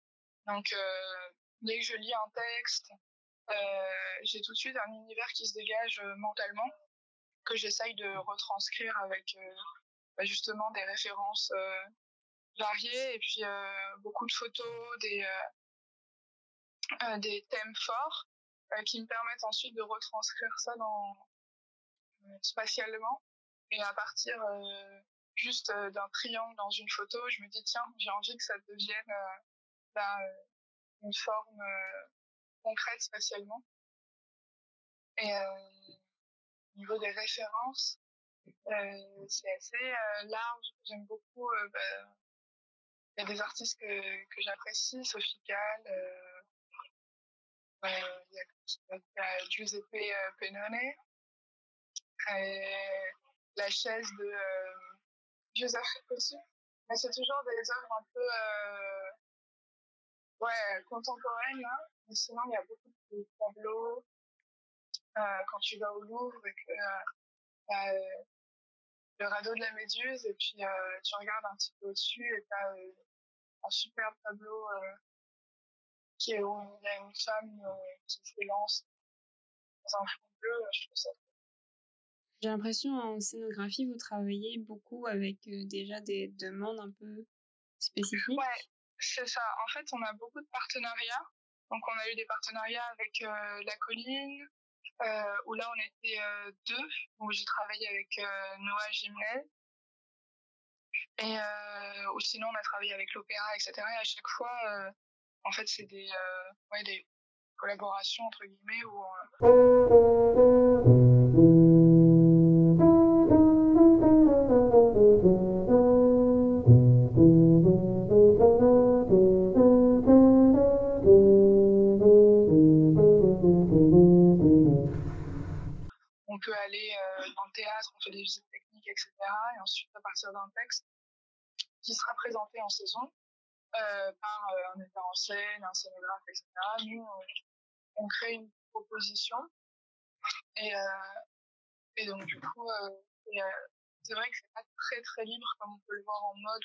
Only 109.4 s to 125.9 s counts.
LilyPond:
\new Staff \with { instrumentName = "tuba" } { \time 4/4 \tempo 4 = 124 b4 ais4 b4 b,4 | e2. e'4 | dis'4 e'8 dis'8 cis'8 b8 ais8 gis8 | fis4 b2 b,4 |
e4 fis4 gis8 ais8 b4 | fis4 b4 c'4 cis'4 | g2 gis4 dis4 | gis8 fis8 f8 dis8 f4 dis8 cis8 | }